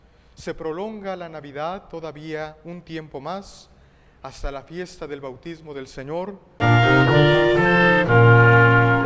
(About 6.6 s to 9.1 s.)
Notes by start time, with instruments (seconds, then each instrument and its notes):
6.60 double bass A#2, viola D4, oboe A#4, clarinet F5
6.82 double bass C3, viola D#4
7.06 double bass D3, viola F4, clarinet D5
7.32 double bass D#3
7.55 double bass F3, oboe A4
7.62 clarinet C5
7.81 viola D#4
8.06 double bass A#2, viola C#4, oboe F4, clarinet A#4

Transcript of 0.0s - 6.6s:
Se prolonga la Navidad todavía un tiempo más hasta la fiesta del bautismo del Señor,